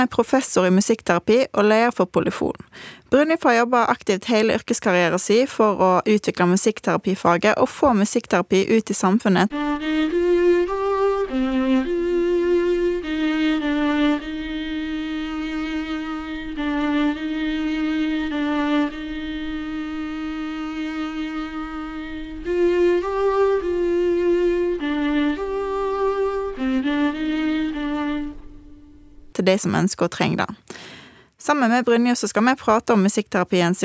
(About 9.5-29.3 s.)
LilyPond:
\new Staff \with { instrumentName = "viola" } { \time 4/4 \tempo 4 = 102 d'8 dis'8 f'4 g'4 c'4 | f'2 dis'4 d'4 | dis'1 | d'4 dis'2 d'4 |
dis'1~ | dis'2 f'4 g'4 | f'2 d'4 g'4~ | g'4 c'8 d'8 dis'4 d'4 | }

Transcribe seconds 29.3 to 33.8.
til de som ønsker og trenger det. Sammen med Brynjulf skal vi prate om musikkterapiens